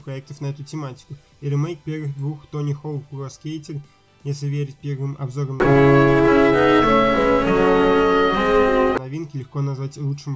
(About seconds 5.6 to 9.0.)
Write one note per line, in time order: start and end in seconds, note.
5.60 6.25 C#3
5.60 6.54 E4
5.60 6.85 G#4
5.60 6.21 C#5
6.23 6.52 C#4
6.23 7.45 E5
6.52 6.82 B3
6.52 6.84 D#4
6.82 7.13 A3
6.82 8.34 C#4
6.82 7.15 C#5
7.15 7.45 G#3
7.15 7.41 B4
7.41 8.35 F#3
7.41 8.33 A4
7.41 8.97 D#5
8.34 8.96 G#3
8.34 8.95 C4
8.34 8.66 G#4
8.66 8.96 F#4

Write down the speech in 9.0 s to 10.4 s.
новинки, легко назвать лучшим